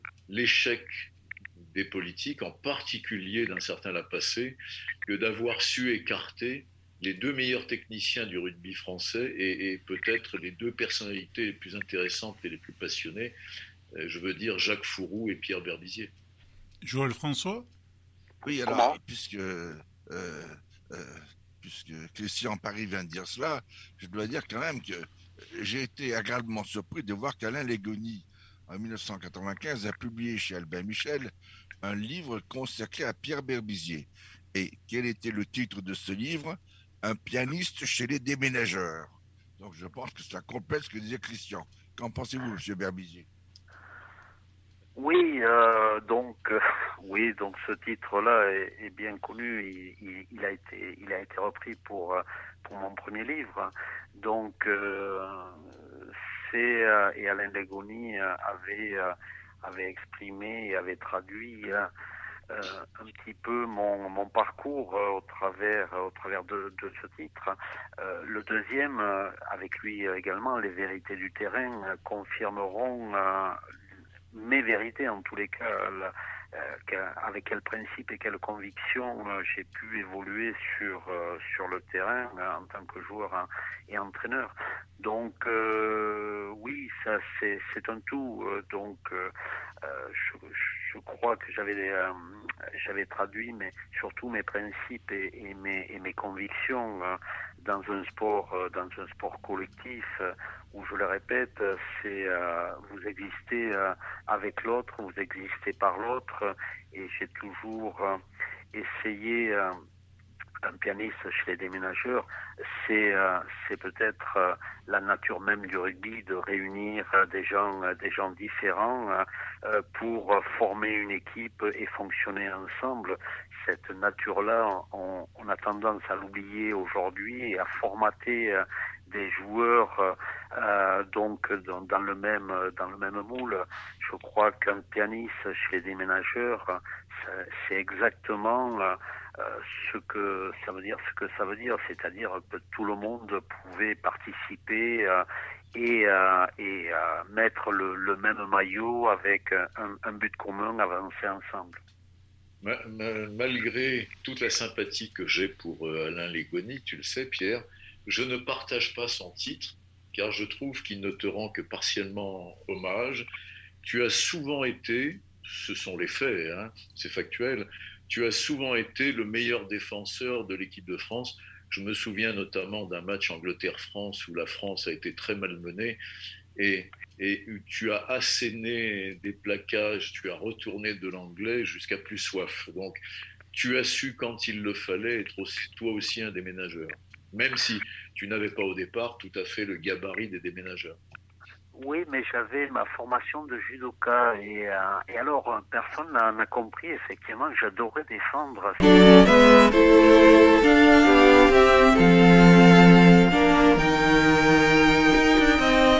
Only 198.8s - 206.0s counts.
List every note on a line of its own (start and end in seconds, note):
198.80 199.25 F#3
198.80 199.03 D4
198.80 199.26 A4
198.80 199.25 D5
199.03 199.25 C#4
199.25 199.72 G#3
199.25 199.71 B3
199.25 199.71 B4
199.25 199.70 E5
199.71 200.62 A3
199.71 200.62 E4
199.71 201.04 A4
199.71 200.61 C5
200.62 201.52 D4
200.62 201.06 D4
200.62 201.53 F5
201.04 201.48 B3
201.04 201.93 G4
201.48 201.93 C4
201.48 203.32 C4
201.48 201.98 E5
201.93 203.31 F3
201.93 203.29 A4
201.93 203.77 F5
203.31 203.76 A#3
203.31 203.77 D4
203.31 205.58 A#4
203.76 205.11 D#3
203.76 205.99 D#4
203.76 205.99 G5
205.15 205.38 D#4
205.38 205.58 D4
205.58 205.99 C4
205.58 205.99 D#5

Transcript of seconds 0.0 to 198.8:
l'échec des politiques, en particulier d'un certain Lapassé, que d'avoir su écarter les deux meilleurs techniciens du rugby français et, peut-être les deux personnalités les plus intéressantes et les plus passionnées, euh, je veux dire Jacques Fourou et Pierre Berbizier. Joël François? Oui, alors, puisque, euh, euh, puisque Christian Paris vient de dire cela, je dois dire quand même que j'ai été agréablement surpris de voir qu'Alain Légoni, en 1995, a publié chez Albin Michel un livre consacré à Pierre Berbizier. Et quel était le titre de ce livre? Un pianiste chez les déménageurs. Donc je pense que ça complète ce que disait Christian. Qu'en pensez-vous, M. Berbizier? Oui, euh, donc euh, oui, donc ce titre-là est, bien connu. Il, il, a été, il a été repris pour euh, pour mon premier livre. Donc c'est et Alain Legoni avait avait exprimé et avait traduit un petit peu mon, mon parcours au travers au travers de, ce titre. le deuxième, avec lui également, les vérités du terrain confirmeront mes vérités en tous les cas, euh, avec quel principe et quelle conviction euh, j'ai pu évoluer sur euh, sur le terrain en tant que joueur et entraîneur. Donc oui, ça c'est un tout. donc je, je, crois que j'avais j'avais traduit mais surtout mes principes et, mes et mes convictions dans un sport dans un sport collectif où je le répète, c'est euh, vous existez euh, avec l'autre, vous existez par l'autre, et j'ai toujours euh, essayé un pianiste chez les déménageurs, c'est c'est peut-être la nature même du rugby de réunir des gens des gens différents pour former une équipe et fonctionner ensemble. Cette nature-là, on, on, a tendance à l'oublier aujourd'hui et à formater des joueurs euh, euh, donc dans, le même dans le même moule. Je crois qu'un pianiste chez les déménageurs, c'est exactement euh, ce que ça veut dire, ce que ça veut dire, c'est-à-dire que tout le monde pouvait participer et, et mettre le, même maillot avec un, un but commun, avancer ensemble. Malgré toute la sympathie que j'ai pour Alain Légoni, tu le sais, Pierre, je ne partage pas son titre, car je trouve qu'il ne te rend que partiellement hommage. Tu as souvent été, ce sont les faits, hein, c'est factuel, tu as souvent été le meilleur défenseur de l'équipe de France. Je me souviens notamment d'un match Angleterre-France où la France a été très malmenée et, et tu as asséné des plaquages, tu as retourné de l'anglais jusqu'à plus soif. Donc, tu as su quand il le fallait être toi aussi un déménageur même si tu n'avais pas au départ tout à fait le gabarit des déménageurs. Oui, mais j'avais ma formation de judoka et, euh, et alors euh, personne n'a compris effectivement j'adorais défendre.